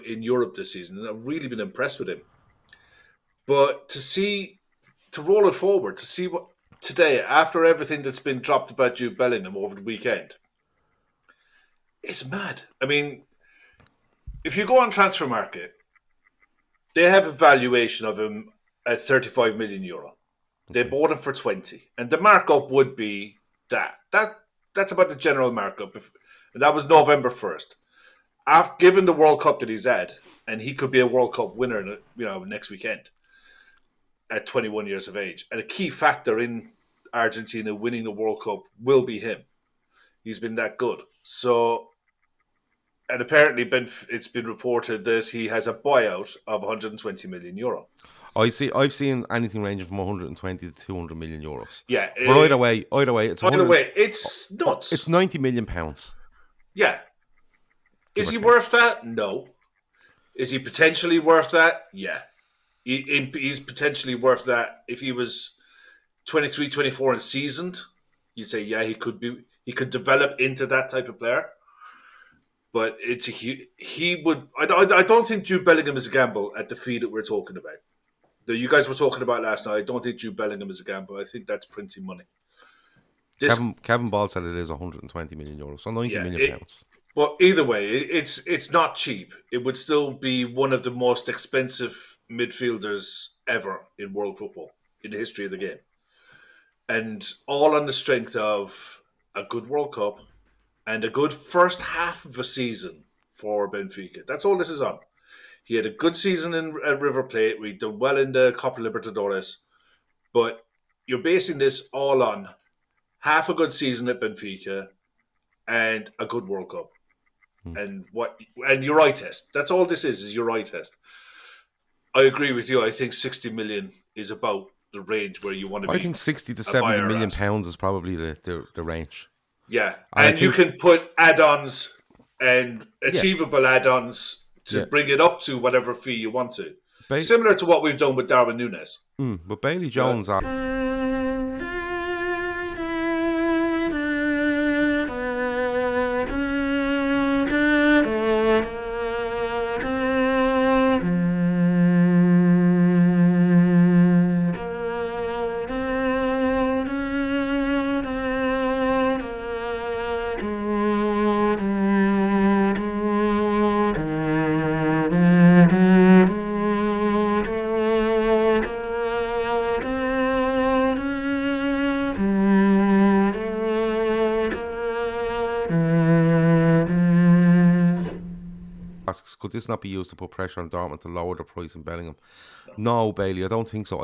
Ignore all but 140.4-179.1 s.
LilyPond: \new Staff \with { instrumentName = "cello" } { \time 4/4 \tempo 4 = 51 c'4 f'4 e'4 d'4 | b4 cis'4 d'8 a8 ais4 | c'4 f2. | ais4 c'4 cis'4 c'4 |
ais4 gis4 g4 gis4 | dis4 f8 fis8 gis4 a4 | ais4 c'4 cis'4 g4 | a4 ais4 e4 f4 | }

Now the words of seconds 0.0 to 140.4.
in Europe this season, and I've really been impressed with him. But to see to roll it forward to see what today after everything that's been dropped about Jude Bellingham over the weekend. It's mad. I mean, if you go on Transfermarkt, they have a valuation of him at 35 million euro. They bought him for 20, and the markup would be that. That that's about the general markup. If, and that was November 1st. After, given the World Cup that he's had, and he could be a World Cup winner, you know, next weekend at 21 years of age. And a key factor in Argentina winning the World Cup will be him. He's been that good. So, and apparently, been, it's been reported that he has a buyout of 120 million euro. I see. I've seen anything ranging from 120 to 200 million euros. Yeah, but either uh, way, either way, it's either way, it's nuts. It's 90 million pounds. Yeah. Is he worth that? No. Is he potentially worth that? Yeah. He, he's potentially worth that if he was 23, 24 and seasoned. You'd say, yeah, he could be. He could develop into that type of player. But it's he, he would. I, I, I don't think Jude Bellingham is a gamble at the fee that we're talking about that you guys were talking about last night. I don't think Jude Bellingham is a gamble. I think that's printing money. This, Kevin, Kevin Ball said it is 120 million euros, so 90 yeah, million it, pounds. Well, either way, it, it's it's not cheap. It would still be one of the most expensive midfielders ever in world football in the history of the game, and all on the strength of a good World Cup and a good first half of a season for Benfica. That's all this is on. He had a good season in at River Plate. We did well in the Copa Libertadores, but you're basing this all on half a good season at Benfica and a good World Cup. Hmm. And what and your eye test. That's all this is, is your eye test. I agree with you. I think sixty million is about the range where you want to I be. I think sixty to seventy million at. pounds is probably the, the, the range. Yeah. And, and you can put add ons and achievable yeah. add ons to yeah. bring it up to whatever fee you want to. Ba- Similar to what we've done with Darwin Núñez. Mm, but Bailey Jones yeah.